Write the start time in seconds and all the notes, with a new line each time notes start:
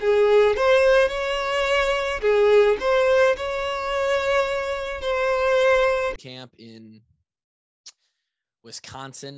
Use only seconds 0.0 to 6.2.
0.00 G#4
0.56 C5
1.08 C#5
2.21 G#4
2.80 C5
3.36 C#5
5.01 C5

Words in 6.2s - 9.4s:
camp in Wisconsin,